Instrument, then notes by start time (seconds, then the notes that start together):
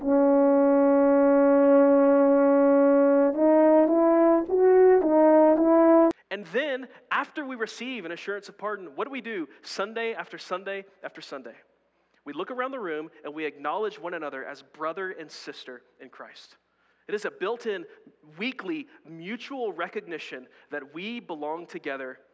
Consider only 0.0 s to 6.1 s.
horn
0.00 C#4
3.33 D#4
3.87 E4
4.48 F#4
5.01 D#4
5.56 E4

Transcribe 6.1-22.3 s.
And then, after we receive an assurance of pardon, what do we do Sunday after Sunday after Sunday? We look around the room and we acknowledge one another as brother and sister in Christ. It is a built in, weekly, mutual recognition that we belong together